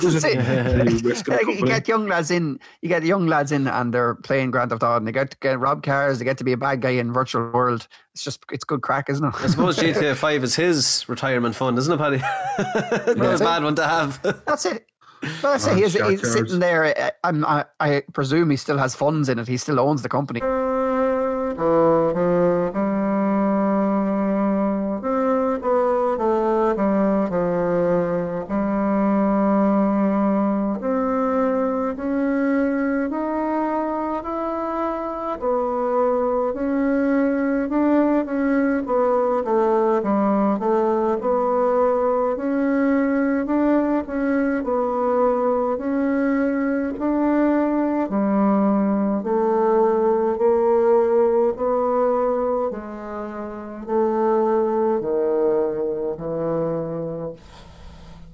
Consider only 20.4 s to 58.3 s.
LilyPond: \new Staff \with { instrumentName = "bassoon" } { \time 4/4 \tempo 4 = 52 c'4 e8 f8 g2 | c'8 b8 a8 g8 f4 g4~ | g4 c'4 cis'4 dis'4 | e'4 b4 cis'4 d'8 cis'8 |
b8 a8 g8 a8 b4 cis'4 | d'8 cis'8 b4 cis'4 d'4 | g4 a4 ais4 b4 | gis4 a4 dis4 e4 | }